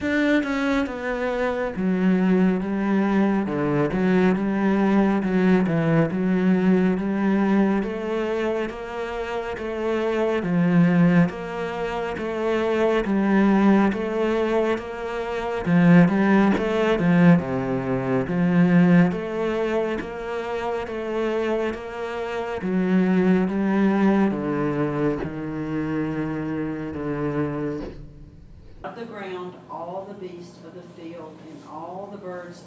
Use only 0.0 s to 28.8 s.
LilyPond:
\new Staff \with { instrumentName = "cello" } { \time 4/4 \tempo 4 = 69 d'8 cis'8 b4 fis4 g4 | d8 fis8 g4 fis8 e8 fis4 | g4 a4 ais4 a4 | f4 ais4 a4 g4 |
a4 ais4 f8 g8 a8 f8 | c4 f4 a4 ais4 | a4 ais4 fis4 g4 | d4 dis2 d4 | }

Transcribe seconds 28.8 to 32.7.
of the ground all the beasts of the field and all the birds